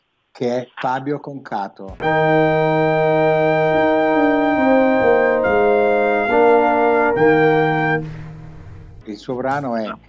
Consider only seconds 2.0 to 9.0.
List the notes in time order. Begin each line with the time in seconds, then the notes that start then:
2.00 D#3 D#4 A#4 G5
3.74 D#4
4.14 D4
4.56 C4 C5
5.01 A#3
5.43 G#3 F5
6.27 A#3 D4 A#4
7.15 D#3 A#3 G5